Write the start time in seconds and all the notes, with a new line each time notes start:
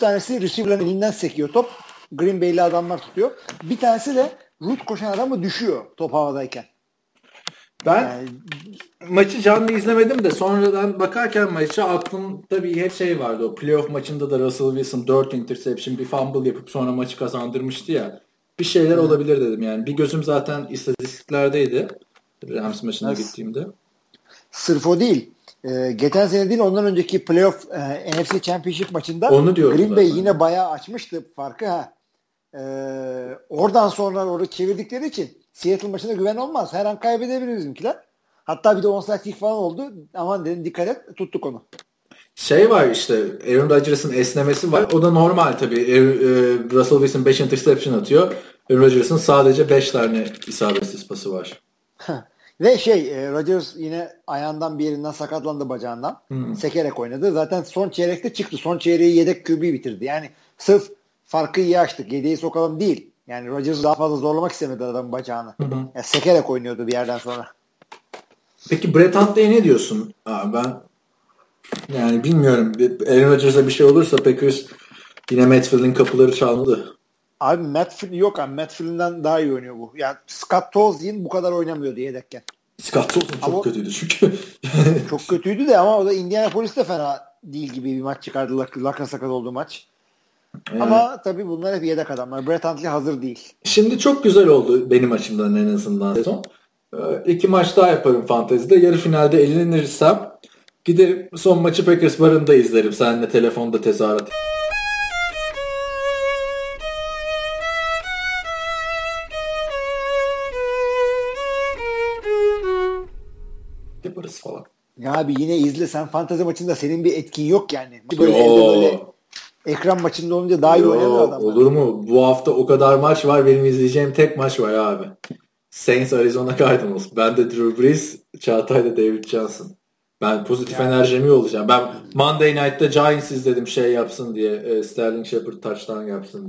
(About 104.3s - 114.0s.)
104.30 D#5
104.70 G#5
105.10 F5
105.32 D#5
105.54 C#5
106.80 D#5
107.61 E5
108.03 F#5
108.44 E5
109.30 D#5
109.69 C#5
110.51 B4
111.34 C#5
111.78 A#4
112.23 G#4
112.62 F#4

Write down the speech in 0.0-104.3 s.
tanesi receiver'ın elinden sekiyor top. Green Bay'li adamlar tutuyor. Bir tanesi de root koşan adamı düşüyor top havadayken. Ben Yani maçı canlı izlemedim de sonradan bakarken maça aklımda bir hep şey vardı. O playoff maçında da Russell Wilson 4 interception bir fumble yapıp sonra maçı kazandırmıştı ya. Bir şeyler olabilir dedim yani. Bir gözüm zaten istatistiklerdeydi. Rams maçına Evet. gittiğimde. sırf o değil. E, geçen sene değil ondan önceki playoff e, NFC Championship maçında Onu Green Bay zaten. yine bayağı açmıştı farkı ha. E, oradan sonra orada çevirdikleri için Seattle maçına güven olmaz. Her an kaybedebilir bizimkiler. Hatta bir de onside kick falan oldu. Aman dedim dikkat et tuttuk onu. Şey var işte Aaron Rodgers'ın esnemesi var. O da normal tabii. E, e, Russell Wilson 5 interception atıyor. Aaron Rodgers'ın sadece 5 tane isabetsiz pası var. Ve şey e, Rodgers yine ayağından bir yerinden sakatlandı bacağından. Hmm. Sekerek oynadı. Zaten son çeyrekte çıktı. Son çeyreği yedek QB bitirdi. Yani sırf farkı iyi açtık. Yedeği sokalım değil. Yani Rodgers daha fazla zorlamak istemedi adamın bacağını. Yani sekerek oynuyordu bir yerden sonra. Peki Brett Huntley'e ne diyorsun? Aa, ben yani bilmiyorum. Aaron Rodgers'a bir şey olursa Packers yine Matt Flynn kapıları çalmalı. Abi Matt Flynn yok abi. Matt Flynn'den daha iyi oynuyor bu. Yani Scott Tolzien bu kadar oynamıyordu yedekken. Scott Tolson çok Ama- kötüydü çünkü. Çok kötüydü de ama o da Indianapolis'te fena değil gibi bir maç çıkardı. Lak Lakra sakat olduğu maç. Yani Ama tabii bunlar hep yedek adamlar. Brett Huntley hazır değil. Şimdi çok güzel oldu benim açımdan en azından sezon. Ee, iki maç daha yaparım fantezide. Yarı finalde elenirsem giderim son maçı Packers barında izlerim. Seninle telefonda tezahürat